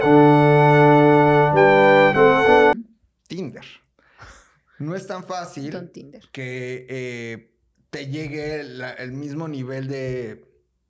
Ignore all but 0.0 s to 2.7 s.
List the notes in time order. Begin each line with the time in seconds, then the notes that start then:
0.00 D3 D4 A4 F#5
1.52 G3 B4 G5
2.14 A3 C4 A4 F#5
2.46 B3 D4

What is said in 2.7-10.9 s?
Tinder. No es tan fácil Tinder. que eh, te llegue la- el mismo nivel de